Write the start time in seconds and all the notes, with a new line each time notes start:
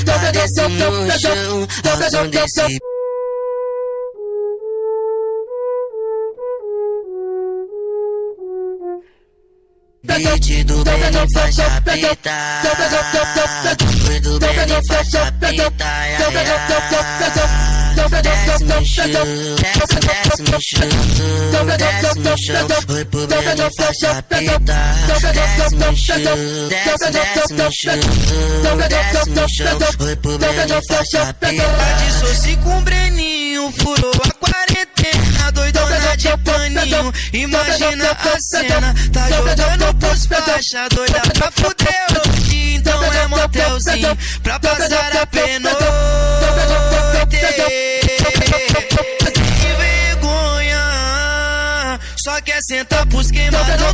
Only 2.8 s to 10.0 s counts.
2.80 B4
4.14 G#4
4.58 A4
5.46 B4
5.89 A4
6.37 B4
6.59 G#4
7.03 F#4
7.67 G#4
8.37 F#4
8.79 F4